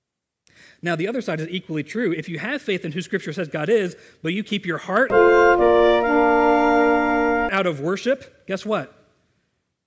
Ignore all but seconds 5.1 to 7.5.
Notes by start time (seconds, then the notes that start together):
5.10 A3 F4 C5 F5
5.57 A#3 A#4 D5
6.02 D4 F5